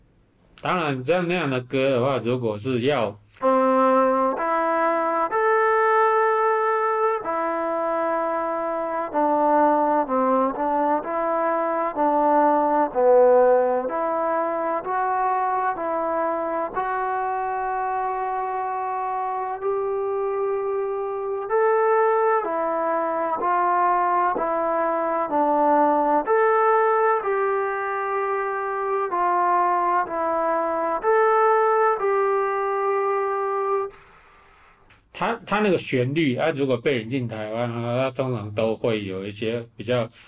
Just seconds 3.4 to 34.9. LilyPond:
\new Staff \with { instrumentName = "trombone" } { \time 4/4 \tempo 4 = 63 c'4 e'4 a'2 | e'2 d'4 c'8 d'8 | e'4 d'4 b4 e'4 | fis'4 e'4 fis'2~ |
fis'4 g'2 a'4 | e'4 f'4 e'4 d'4 | a'4 g'2 f'4 | e'4 a'4 g'2 | }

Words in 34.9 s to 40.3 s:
他他那个旋律，啊，如果被引进台湾啊，他通常都会有一些比较